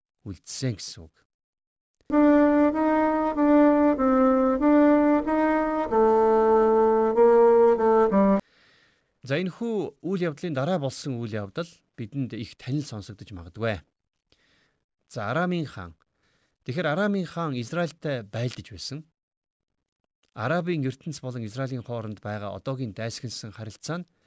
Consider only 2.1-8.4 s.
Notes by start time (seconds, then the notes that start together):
2.10 D4
2.72 D#4
3.35 D4
3.96 C4
4.59 D4
5.25 D#4
5.90 A3
7.14 A#3
7.76 A3
8.10 G3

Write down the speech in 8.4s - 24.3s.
За энэ хүү үйл явдлын дараа болсон үйл явдал бидэнд их танил сонсогдож магадгүй. За Арамын хаан Тэгэхээр Арамын хаан Израильтай байлдаж байсан. Арабын ертөнц болон Израилийн хооронд байгаа одоогийн дайсагнсан харилцаа нь